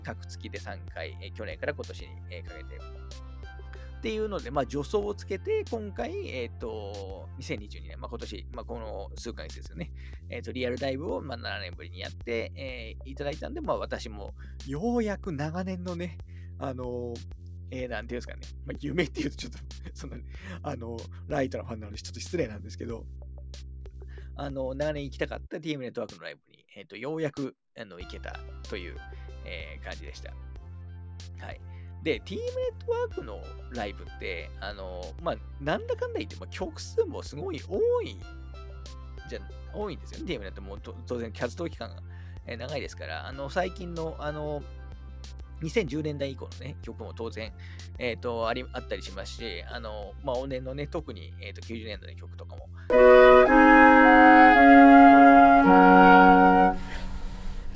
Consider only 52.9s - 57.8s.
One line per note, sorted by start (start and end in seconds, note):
52.90 53.45 B3
52.90 53.46 F#4
52.90 53.46 B4
52.90 53.45 D#5
53.45 54.54 C4
53.45 54.55 D#4
53.45 55.63 G#4
53.45 53.99 G#5
54.02 54.54 F#5
54.54 55.08 C#4
54.54 56.74 C#4
54.54 55.63 F5
55.10 55.64 C#3
55.63 56.73 F#3
55.63 56.72 A#4
55.63 56.75 F#5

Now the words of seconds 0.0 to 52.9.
各月で3回、え、去年から今年に、え、かけて。っていうので、まあ、助走をつけて、今回、えっ、ー、と、2022年、まあ、今年、まあ、この数ヶ月ですよね。えっ、ー、と、リアルライブを、まあ、7年ぶりにやって、えー、いただいたんで、まあ、私も、ようやく長年のね、あのー、えー、なんていうんですかね、まあ、夢っていうとちょっとそんなに、あの、ライトなファンなのでちょっと失礼なんですけど、あの、長年行きたかった TM ネットワークのライブに、えっ、ー、と、ようやく、あの、行けたという、えー、感じでした。はい。で、TM ネットワークの ライブって、あの、まあ、なんだかんだ言って、まあ、曲数もすごい多い、じゃ、多いんですよね。TM ネットも当然活動期間が長いですから、あの、最近の、あの、2010年代以降のね、曲も当然、えっ、ー、と、あり、あったりしますし、あの、まあ、往年のね、特に、えっ、ー、と、90年代の曲とかも、